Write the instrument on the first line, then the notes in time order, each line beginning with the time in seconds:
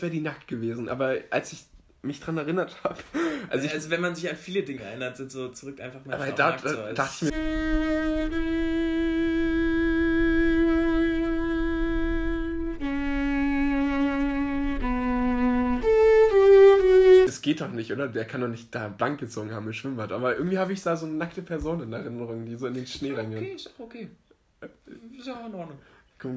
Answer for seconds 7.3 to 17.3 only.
viola
7.30 D#4
8.30 E4
12.79 C#4
14.80 B3
15.82 A4
16.30 G4
16.79 F#4